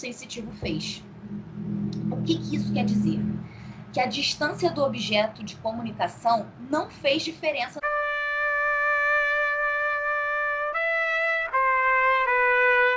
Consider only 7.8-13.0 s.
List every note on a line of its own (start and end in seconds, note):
7.82 10.73 D5
10.73 11.47 E5
11.52 12.26 C5
12.26 12.97 B4